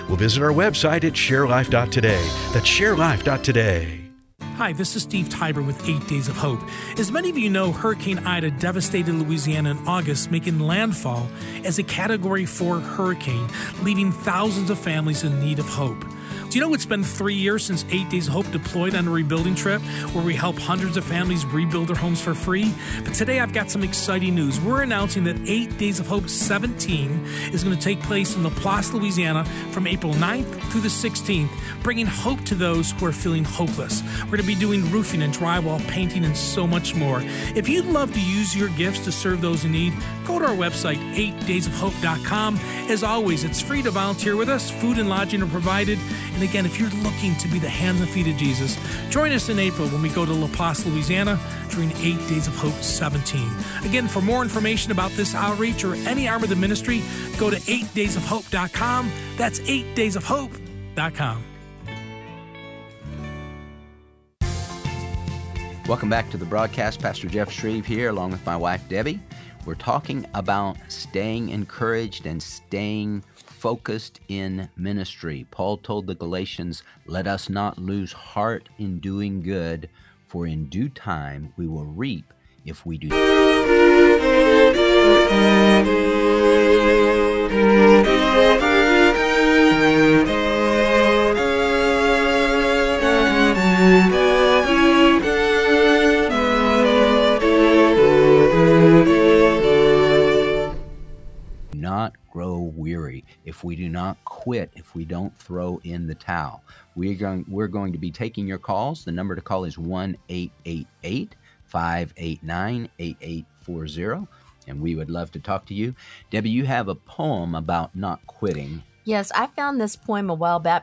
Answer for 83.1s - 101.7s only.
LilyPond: <<
  \new Staff \with { instrumentName = "violin" } { \time 4/4 \tempo 4 = 109 dis''4 ais'4 c''4 d''4 | dis''4 c''2. | ais'4 dis''4 f''4 g''4~ | g''4 dis''2 f''4~ |
f''2 fis''4 a''4 | gis''2 fis''2 | e''4 d''4 cis''4 b'4~ | b'4 cis''4 d''2 | }
  \new Staff \with { instrumentName = "violin" } { \time 4/4 ais'2~ ais'8 a'8 ais'4~ | ais'4 gis'2. | ais'4 g'16 c''8. ais'2~ | ais'4 c''2 cis''4~ |
cis''1 | d''4 cis''4 a'2 | b'2 a'2 | gis'4 a'2. | }
  \new Staff \with { instrumentName = "viola" } { \time 4/4 g'4 f'4 dis'4 f'4 | dis'1~ | dis'8 d'8 dis'8 gis'8 g'8 f'8 dis'4~ | dis'2 gis'2~ |
gis'2 cis'4 fis'4~ | fis'4 e'4 d'2 | b2 e'4 fis'4 | e'2 fis'2 | }
  \new Staff \with { instrumentName = "cello" } { \time 4/4 dis'4 d'4 c'4 ais8 gis16 ais16 | g4 gis2. | g4 c'4 d'4 dis'4 | dis4 gis2 cis'4~ |
cis'2 a8 gis8 fis4 | b4 cis'4 d'2 | gis2 a4 d4 | e4 a4 d2 | }
>>